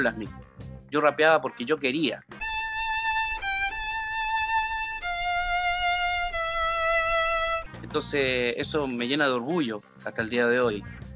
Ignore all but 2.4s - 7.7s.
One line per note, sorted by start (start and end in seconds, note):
2.40 3.38 A5
3.41 3.70 G5
3.70 5.01 A5
5.01 6.32 F5
6.32 7.62 E5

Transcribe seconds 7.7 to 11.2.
Entonces eso me llena de orgullo hasta el día de hoy.